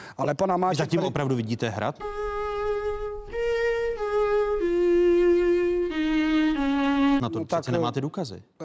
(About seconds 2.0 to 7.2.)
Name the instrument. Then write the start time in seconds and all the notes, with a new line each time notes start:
viola
2.00 G#4
3.32 A#4
3.96 G#4
4.60 F4
5.90 D#4
6.55 C#4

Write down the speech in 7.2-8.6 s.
Na to no, tak, nemáte důkazy.